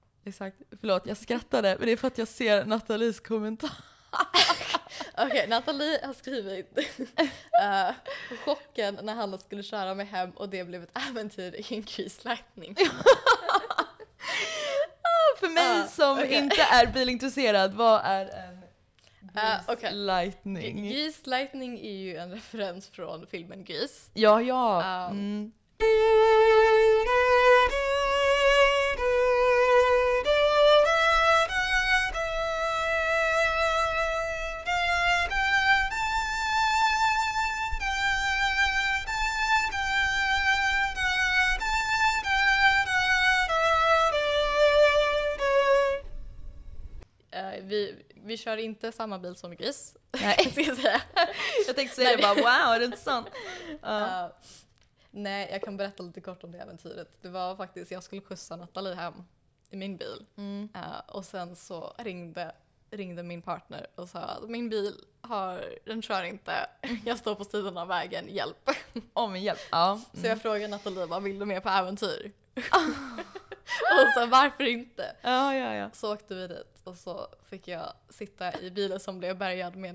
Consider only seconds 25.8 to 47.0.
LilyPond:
\new Staff \with { instrumentName = "violin" } { \time 4/4 \tempo 4 = 95 a'2 b'4 cis''4~ | cis''4 b'2 d''4 | e''4 fis''4 e''2~ | e''2 f''4 g''4 |
a''2. g''4~ | g''4 a''4 g''2 | fis''4 a''4 g''4 fis''4 | e''4 d''2 cis''4 | }